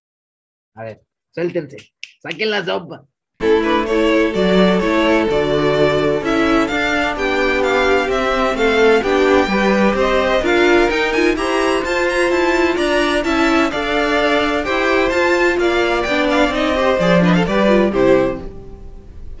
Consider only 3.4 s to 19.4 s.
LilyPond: <<
  \new Staff \with { instrumentName = "violin" } { \time 4/4 \tempo 4 = 128 a'8 b'8 cis''4 d''4 cis''4 | d''2 e''4 f''4 | g''4 f''4 e''4 f''4 | g''2 dis''4 f''4 |
g''8 gis''8 ais''4 a''8 ais''8 a''4 | ais''4 a''4 f''2 | g''4 a''4 f''4 g''8 f''8 | dis''4 d''8 dis''16 f''16 d''4 c''4 | }
  \new Staff \with { instrumentName = "violin" } { \time 4/4 e'4 a'2.~ | a'1 | g'2. a'4 | g'4 b'4 c''4 ais'4~ |
ais'4 c''2. | d''4 e''4 d''2 | c''2 d''2~ | d''8 c''4 b'16 a'16 b'4 g'4 | }
  \new Staff \with { instrumentName = "viola" } { \time 4/4 cis'8 d'8 e'4 fis'4 e'4 | fis'2 e'4 d'4~ | d'2 c'2 | d'4 g'2 f'4 |
dis'8 f'8 g'4 f'2~ | f'4 e'4 a'2 | g'4 f'2 d'4 | dis'8 g'8 gis'8 d'8 g'8 f'8 e'4 | }
  \new Staff \with { instrumentName = "cello" } { \time 4/4 a2 fis4 a4 | d2 cis'4 d'4 | b2 c'4 a4 | b4 g4 c'4 d'4 |
dis'4 e'4 f'4 e'4 | d'4 cis'4 d'2 | e'4 f'4 ais4 b4 | c'4 f4 g4 c4 | }
>>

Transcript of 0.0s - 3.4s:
A ver, suéltense, saquen la sopa.